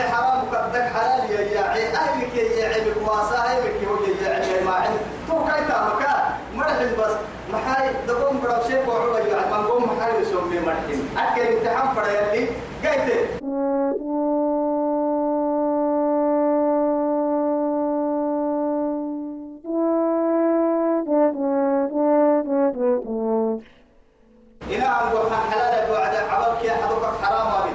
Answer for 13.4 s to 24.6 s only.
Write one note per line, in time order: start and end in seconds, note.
13.40 13.97 C#4
13.98 19.64 D4
19.64 21.05 E4
21.05 21.32 D4
21.32 21.89 C#4
21.89 22.44 D4
22.44 22.73 C#4
22.73 23.01 B3
23.04 23.61 A3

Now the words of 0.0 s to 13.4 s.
حرام قدك حلال يا يا أهلك يا يا عيب وصاحبك هو يا يا ما عند تو كايتا مكان مرحن بس محاي دقوم برا شيء وعبا يا من قوم محاي يسمي مرحن أكل امتحان فرا يلي. قايت